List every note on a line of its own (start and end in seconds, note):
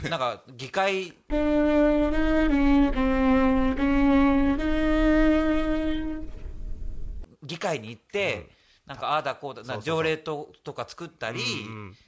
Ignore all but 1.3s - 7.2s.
1.30 2.12 D4
2.12 2.49 D#4
2.49 2.90 C#4
2.94 3.76 C4
3.77 4.58 C#4
4.58 6.22 D#4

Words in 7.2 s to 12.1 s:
議会に行って、なんかああだこうだ条例ととか作ったり、うんうん。